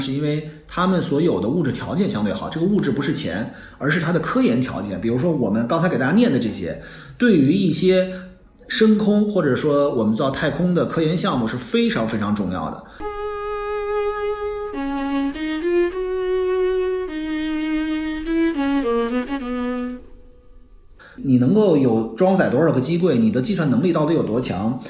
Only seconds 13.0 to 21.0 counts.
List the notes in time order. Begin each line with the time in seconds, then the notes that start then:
13.00 G#4
14.73 C#4
15.35 D#4
15.62 F4
15.92 F#4
17.08 D#4
18.26 E4
18.54 C#4
18.83 A#3
19.10 B3
19.28 C#4
19.40 B3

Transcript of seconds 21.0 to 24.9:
你能够有装载多少个机柜？你的计算能力到底有多强？